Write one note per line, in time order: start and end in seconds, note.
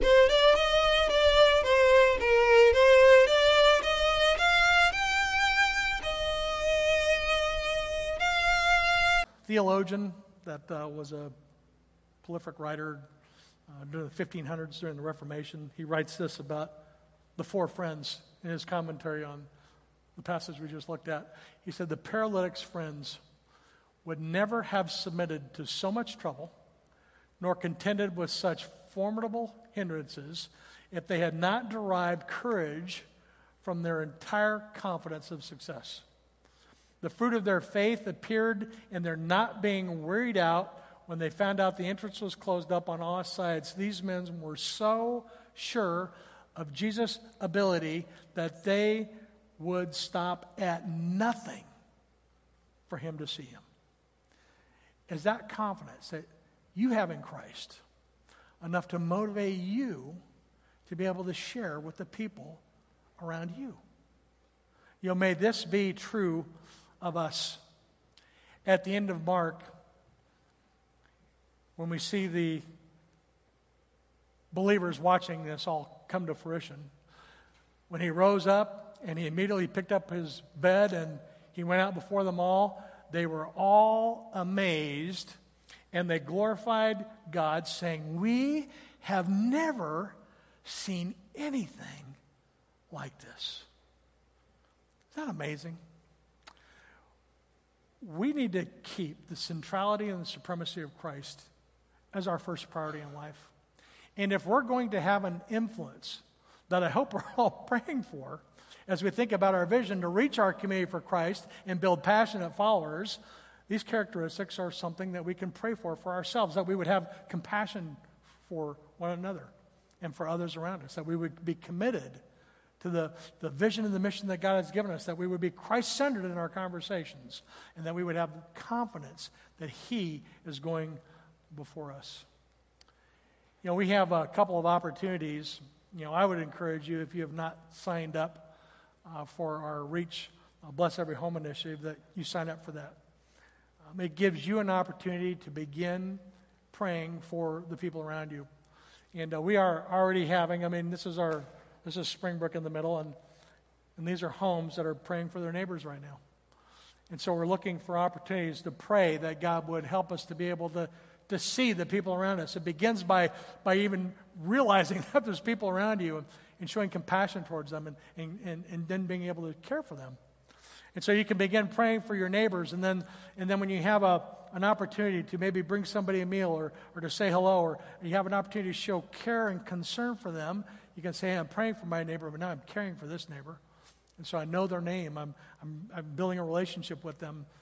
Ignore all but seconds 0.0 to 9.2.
0.02 0.29 C5
0.29 0.55 D5
0.55 1.09 D#5
1.09 1.63 D5
1.63 2.17 C5
2.20 2.73 A#4
2.73 3.27 C5
3.27 3.81 D5
3.82 4.37 D#5
4.38 4.91 F5
4.91 6.00 G5
6.02 8.19 D#5
8.19 9.24 F5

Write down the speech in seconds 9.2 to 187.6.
theologian that uh, was a prolific writer uh, during the 1500s, during the Reformation. He writes this about the four friends in his commentary on the passage we just looked at. He said, The paralytic's friends would never have submitted to so much trouble, nor contended with such formidable hindrances, if they had not derived courage from their entire confidence of success. The fruit of their faith appeared in their not being wearied out when they found out the entrance was closed up on all sides. These men were so sure of Jesus' ability that they would stop at nothing for him to see him. Is that confidence that you have in Christ enough to motivate you to be able to share with the people around you? You know, may this be true of us. At the end of Mark, when we see the believers watching this all come to fruition, when he rose up and he immediately picked up his bed and he went out before them all, they were all amazed and they glorified God, saying, We have never seen anything like this. Isn't that amazing? We need to keep the centrality and the supremacy of Christ as our first priority in life. And if we're going to have an influence that I hope we're all praying for as we think about our vision to reach our community for Christ and build passionate followers, these characteristics are something that we can pray for for ourselves, that we would have compassion for one another and for others around us, that we would be committed to the, the vision and the mission that God has given us, that we would be Christ centered in our conversations, and that we would have confidence that He is going before us. You know, we have a couple of opportunities. You know, I would encourage you, if you have not signed up uh, for our Reach uh, Bless Every Home initiative, that you sign up for that. Um, it gives you an opportunity to begin praying for the people around you. And uh, we are already having, I mean, this is our this is Springbrook in the middle, and, and these are homes that are praying for their neighbors right now. And so we're looking for opportunities to pray that God would help us to be able to, to see the people around us. It begins by, by even realizing that there's people around you and, and showing compassion towards them and, and, and, and then being able to care for them. And so you can begin praying for your neighbors, and then, and then when you have a, an opportunity to maybe bring somebody a meal or, or to say hello, or you have an opportunity to show care and concern for them, you can say, hey, I'm praying for my neighbor, but now I'm caring for this neighbor. And so I know their name, I'm, I'm, I'm building a relationship with them.